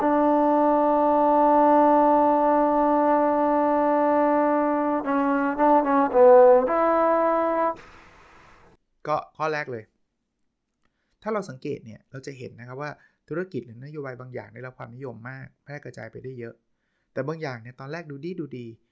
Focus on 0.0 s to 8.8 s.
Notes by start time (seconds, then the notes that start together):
0.00 D4
5.04 C#4
5.57 D4
5.83 C#4
6.12 B3
6.66 E4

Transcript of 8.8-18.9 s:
ก็ข้อแรกเลยถ้าเราสังเกตเนี่ยเราจะเห็นนะครับว่าธุรกิจหรือนโยบายบางอย่างได้รับความนิยมมาก แพร่กระจายไปได้เยอะแต่บางอย่างเนี่ยตอนแรกดูดีดูดี